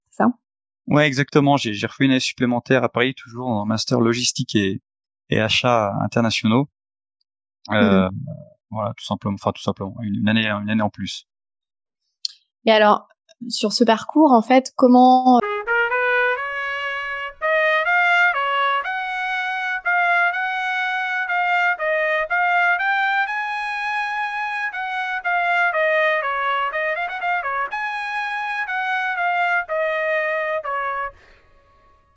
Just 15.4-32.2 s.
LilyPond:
\new Staff \with { instrumentName = "trumpet" } { \time 4/4 \tempo 4 = 122 gis'8 ais'8 b'4 cis''2 | dis''4 f''4 cis''4 fis''4~ | fis''4 f''4 fis''2 | f''4 dis''4 f''4 g''4 |
gis''2. fis''4 | f''4 dis''4 cis''4 dis''8 f''16 fis''16 | f''8 cis''8 gis''2 fis''4 | f''4 dis''2 cis''4 | }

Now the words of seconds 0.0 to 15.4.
c'est ça? Ouais, exactement. J'ai, j'ai refait une année supplémentaire à Paris, toujours en master logistique et, et achats internationaux. Euh, mmh. Voilà, tout simplement. Enfin, tout simplement, une année, une année en plus. Et alors, sur ce parcours, en fait, comment,